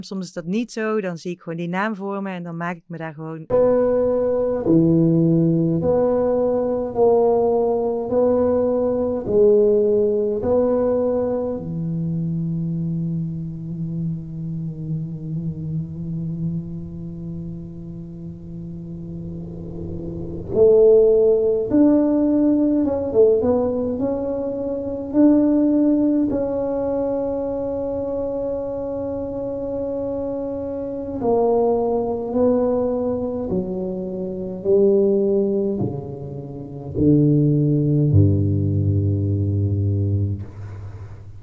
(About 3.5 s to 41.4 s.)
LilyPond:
\new Staff \with { instrumentName = "tuba" } { \time 4/4 \tempo 4 = 52 b4 e4 b4 ais4 | b4 gis4 b4 e4~ | e1~ | e2~ e8. a4 d'16~ |
d'8. cis'16 a16 b8 cis'4 d'4 cis'16~ | cis'1 | ais4 b4 fis4 g4 | cis4 d4 g,2 | }